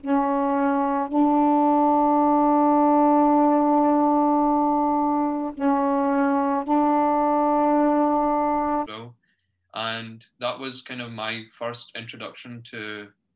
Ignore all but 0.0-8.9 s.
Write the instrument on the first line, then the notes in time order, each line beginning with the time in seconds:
saxophone
0.00 C#4
1.08 D4
5.54 C#4
6.64 D4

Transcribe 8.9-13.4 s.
well. And that was kind of my first introduction to